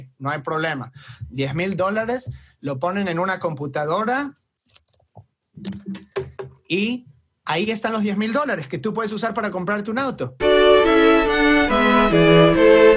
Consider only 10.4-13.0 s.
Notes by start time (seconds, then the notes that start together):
10.40 D4 F#4 A4 D5
10.83 C#4 E4 E5
11.24 D4 F#5
11.67 G#3 B3 B4 E5
12.08 E3 E4 G#4 D5
12.54 A3 A4 C5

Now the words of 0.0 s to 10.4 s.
no hay problema. 10 mil dólares lo ponen en una computadora y ahí están los 10 mil dólares que tú puedes usar para comprarte un auto,